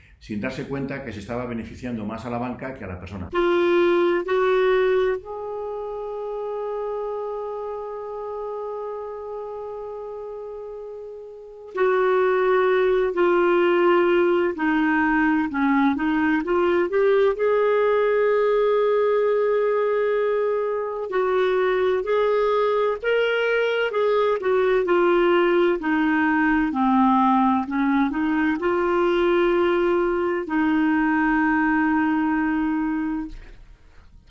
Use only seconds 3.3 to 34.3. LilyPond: \new Staff \with { instrumentName = "clarinet" } { \time 4/4 \tempo 4 = 64 f'4 fis'4 gis'2~ | gis'1~ | gis'4 fis'4. f'4. | dis'4 cis'8 dis'8 f'8 g'8 gis'4~ |
gis'2. fis'4 | gis'4 ais'4 gis'8 fis'8 f'4 | dis'4 c'4 cis'8 dis'8 f'4~ | f'4 dis'2. | }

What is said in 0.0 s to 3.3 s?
sin darse cuenta que se estaba beneficiando más a la banca que a la persona